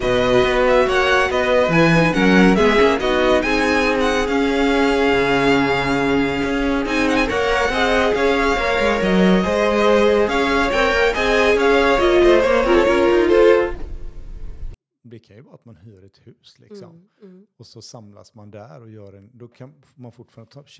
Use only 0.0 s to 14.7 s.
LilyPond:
<<
  \new Staff \with { instrumentName = "violin" } { \time 4/4 \tempo 4 = 140 dis''4. e''8 fis''4 dis''4 | gis''4 fis''4 e''4 dis''4 | gis''4~ gis''16 fis''8. f''2~ | f''1 |
gis''8 fis''16 gis''16 fis''2 f''4~ | f''4 dis''2. | f''4 g''4 gis''4 f''4 | dis''4 cis''2 c''4 | }
  \new Staff \with { instrumentName = "violin" } { \time 4/4 b'2 cis''4 b'4~ | b'4 ais'4 gis'4 fis'4 | gis'1~ | gis'1~ |
gis'4 cis''4 dis''4 cis''4~ | cis''2 c''2 | cis''2 dis''4 cis''4~ | cis''8 c''4 ais'16 a'16 ais'4 a'4 | }
  \new Staff \with { instrumentName = "viola" } { \time 4/4 fis'1 | e'8 dis'8 cis'4 b8 cis'8 dis'4~ | dis'2 cis'2~ | cis'1 |
dis'4 ais'4 gis'2 | ais'2 gis'2~ | gis'4 ais'4 gis'2 | f'4 ais8 f8 f'2 | }
  \new Staff \with { instrumentName = "cello" } { \time 4/4 b,4 b4 ais4 b4 | e4 fis4 gis8 ais8 b4 | c'2 cis'2 | cis2. cis'4 |
c'4 ais4 c'4 cis'4 | ais8 gis8 fis4 gis2 | cis'4 c'8 ais8 c'4 cis'4 | ais8 a8 ais8 c'8 cis'8 dis'8 f'4 | }
>>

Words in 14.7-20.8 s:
det kan ju vara att man hyr ett hus liksom. Mm, mm, Och så samlas man där och gör en, då kan man fortfarande ta,